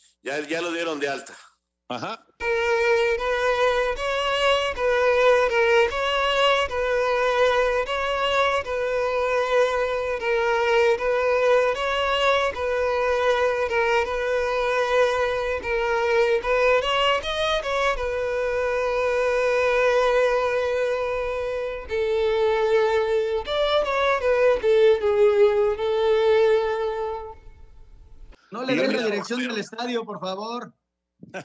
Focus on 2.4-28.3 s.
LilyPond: \new Staff \with { instrumentName = "violin" } { \time 4/4 \tempo 4 = 77 ais'4 b'4 cis''4 b'4 | ais'8 cis''4 b'4. cis''4 | b'2 ais'4 b'4 | cis''4 b'4. ais'8 b'4~ |
b'4 ais'4 b'8 cis''8 dis''8 cis''8 | b'1~ | b'4 a'2 d''8 cis''8 | b'8 a'8 gis'4 a'2 | }